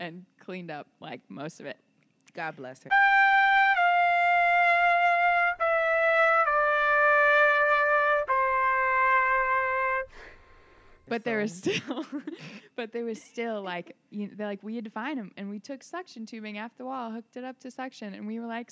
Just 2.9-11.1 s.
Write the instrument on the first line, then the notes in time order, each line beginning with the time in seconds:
trumpet
2.90 G5
3.75 F5
5.59 E5
6.45 D5
8.28 C5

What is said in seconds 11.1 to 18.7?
But there was still but there was still like you they're like we had to find him and we took suction tubing off the wall, hooked it up to suction and we were like